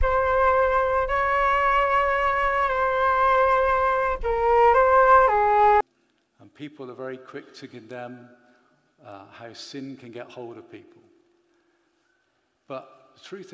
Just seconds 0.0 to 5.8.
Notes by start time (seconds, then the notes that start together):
0.01 C5
1.08 C#5
2.68 C5
4.23 A#4
4.73 C5
5.27 G#4